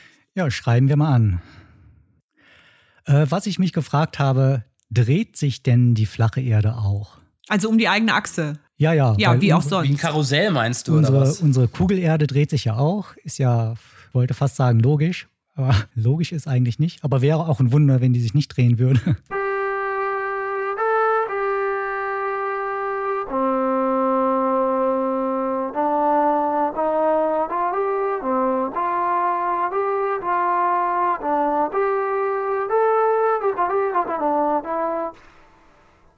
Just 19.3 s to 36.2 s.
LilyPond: \new Staff \with { instrumentName = "trombone" } { \time 4/4 \tempo 4 = 121 g'2. a'4 | g'1 | c'1~ | c'4 d'2 dis'4~ |
dis'8 f'8 g'4 c'4 f'4~ | f'4 g'4 f'2 | d'4 g'2 a'4~ | a'8 g'16 f'16 g'8 f'16 e'16 d'4 e'4 | }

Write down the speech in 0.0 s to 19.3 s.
Ja, schreiben wir mal an. Äh, was ich mich gefragt habe, dreht sich denn die flache Erde auch? also um die eigene Achse. Ja, ja. Ja, wie auch unsere- Wie ein sonst. Karussell meinst du oder Unsere, was? unsere Kugelerde dreht sich ja auch. Ist ja, wollte fast sagen, logisch. Aber logisch ist eigentlich nicht. Aber wäre auch ein Wunder, wenn die sich nicht drehen würde.